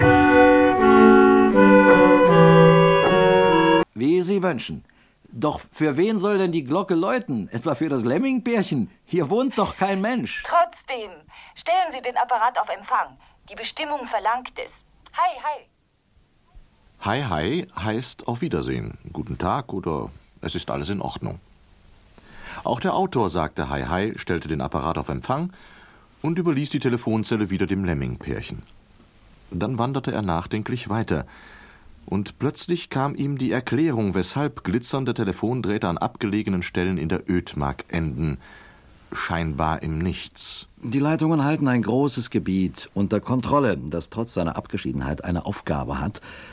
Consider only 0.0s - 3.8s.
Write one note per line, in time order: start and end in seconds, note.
0.00 0.78 B3
0.00 0.76 D4
0.00 1.52 F#4
0.00 0.76 B4
0.77 1.50 A3
0.77 1.52 C#4
0.77 1.54 F#4
1.50 1.89 G3
1.50 2.26 D4
1.50 3.07 B4
1.50 2.30 B4
1.92 2.27 F#3
2.26 3.04 E3
2.26 3.03 G4
2.26 3.83 C#5
3.05 3.83 F#3
3.05 3.43 F#4
3.05 3.83 A#4
3.48 3.83 E4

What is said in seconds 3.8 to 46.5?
Wie Sie wünschen. Doch für wen soll denn die Glocke läuten? Etwa für das Lemmingpärchen? Hier wohnt doch kein Mensch. Trotzdem, stellen Sie den Apparat auf Empfang. Die Bestimmung verlangt es. Hi, hi. Hi, hi heißt auf Wiedersehen, guten Tag oder es ist alles in Ordnung. Auch der Autor sagte Hi, hi, stellte den Apparat auf Empfang und überließ die Telefonzelle wieder dem Lemming-Pärchen. Dann wanderte er nachdenklich weiter, und plötzlich kam ihm die Erklärung, weshalb glitzernde Telefondrähte an abgelegenen Stellen in der Ödmark enden, scheinbar im Nichts. Die Leitungen halten ein großes Gebiet unter Kontrolle, das trotz seiner Abgeschiedenheit eine Aufgabe hat.